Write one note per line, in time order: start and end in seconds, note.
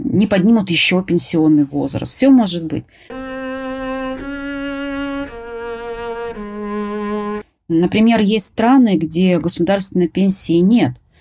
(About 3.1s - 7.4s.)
3.10 4.17 C4
4.20 5.27 C#4
5.28 6.34 A#3
6.34 7.41 G#3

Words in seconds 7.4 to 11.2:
Например, есть страны, где государственной пенсии нет.